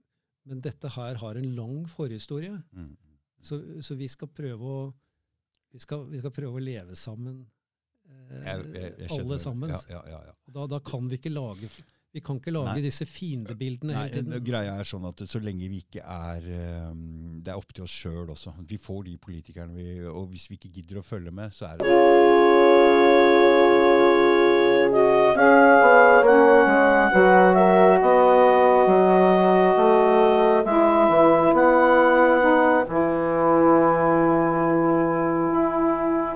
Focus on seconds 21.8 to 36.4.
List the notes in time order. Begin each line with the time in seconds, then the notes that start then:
21.80 C#3 F4 G#4 C#5
24.90 F#4 D#5
25.33 C#4 G#4 C#5 F5
25.81 B3
26.21 A#3 C#4 F#5
26.65 G#3
27.10 F#3 F#4 B4
27.54 A#4 E5
27.99 B3 B4 D#5
28.86 F#3
29.76 A3
30.64 G#3 E4 E5
31.08 E3
31.52 B3 F#5
32.39 D#4
32.84 E3 E4 G#5
35.51 E4